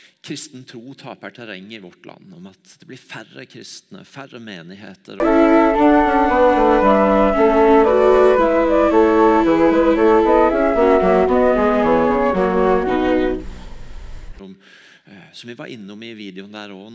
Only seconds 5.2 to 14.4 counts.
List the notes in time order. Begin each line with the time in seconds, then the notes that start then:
5.20 C#4 E4 A4 E5
5.75 D4 F#5
6.05 C#4
6.28 B3 B4
6.55 A3
6.81 G3 E5
7.33 A3 C#4 A4
7.84 F#4 B4 D5
8.37 G#3 E4 E5
8.68 D5
8.90 A3 A4 C#5
9.44 E3 G#4 B4
9.70 G#3 B4
9.95 A3 A4 C#5
10.24 B3 D#5
10.49 C#4 G#4 E5
10.74 A#3 C#4 F#4
11.00 F#3 A#3
11.26 B3 D#5
11.55 G#3 G#4
11.83 E3 C#5
12.07 C#3
12.32 F#3 A#3 F#4
12.86 B2 D#4 B4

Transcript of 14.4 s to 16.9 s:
Om, eh, som vi var innom i videoen der òg.